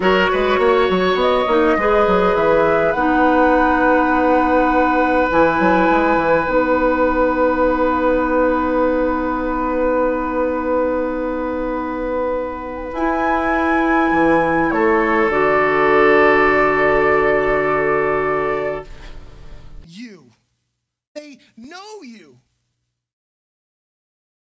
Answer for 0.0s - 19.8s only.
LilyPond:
<<
  \new Staff \with { instrumentName = "flute" } { \time 4/4 \tempo 4 = 102 cis''2 dis''2 | e''4 fis''2.~ | fis''4 gis''2 fis''4~ | fis''1~ |
fis''1~ | fis''2 gis''2~ | gis''4 cis''4 d''2~ | d''1 | }
  \new Staff \with { instrumentName = "oboe" } { \time 4/4 ais'8 b'8 cis''2 b'4~ | b'1~ | b'1~ | b'1~ |
b'1~ | b'1~ | b'4 a'2.~ | a'1 | }
  \new Staff \with { instrumentName = "clarinet" } { \time 4/4 fis'2~ fis'8 dis'8 gis'4~ | gis'4 dis'2.~ | dis'4 e'2 dis'4~ | dis'1~ |
dis'1~ | dis'2 e'2~ | e'2 fis'2~ | fis'1 | }
  \new Staff \with { instrumentName = "bassoon" } { \time 4/4 fis8 gis8 ais8 fis8 b8 ais8 gis8 fis8 | e4 b2.~ | b4 e8 fis8 gis8 e8 b4~ | b1~ |
b1~ | b2 e'2 | e4 a4 d2~ | d1 | }
>>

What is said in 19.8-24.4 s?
you. They know you.